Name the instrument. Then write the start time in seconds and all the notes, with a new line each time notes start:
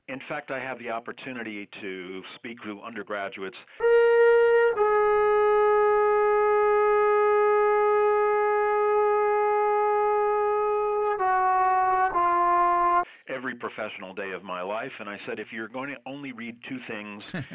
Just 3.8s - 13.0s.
trombone
3.80 A#4
4.76 G#4
11.18 F#4
12.13 F4